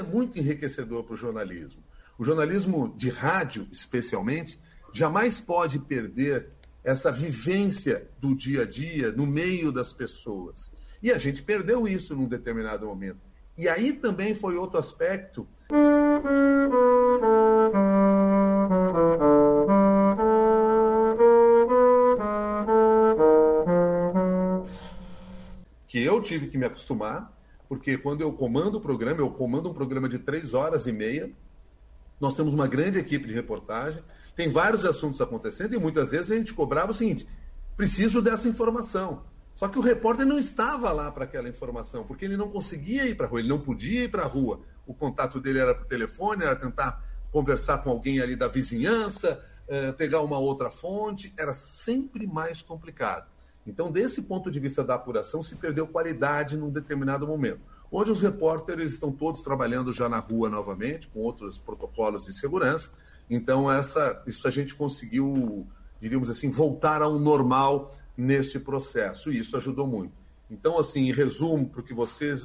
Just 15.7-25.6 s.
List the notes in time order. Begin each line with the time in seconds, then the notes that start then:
15.70 D4
16.23 C#4
16.69 B3
17.20 A3
17.72 G3
18.68 F#3
18.91 E3
19.18 D3
19.66 G3
20.16 A3
21.17 A#3
21.66 B3
22.17 G#3
22.65 A3
23.16 D#3
23.65 F3
24.13 F#3